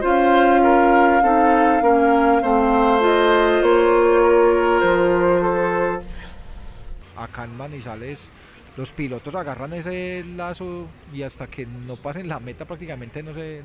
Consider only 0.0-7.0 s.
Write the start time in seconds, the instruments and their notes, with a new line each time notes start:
0.00 bassoon C#4, clarinet F4, oboe C5, flute F5
0.62 oboe A#4
1.21 bassoon C4, clarinet D#4, oboe A4
1.81 bassoon A#3, clarinet C#4, oboe A#4
2.41 bassoon A3, clarinet C4, oboe C5
3.00 clarinet F4, flute D#5
3.61 bassoon A#3, flute C#5
4.22 oboe A#4
4.79 bassoon F3, flute C5
5.41 oboe A4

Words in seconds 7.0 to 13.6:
Acá en Manizales los pilotos agarran ese lazo y hasta que no pasen la meta prácticamente no se,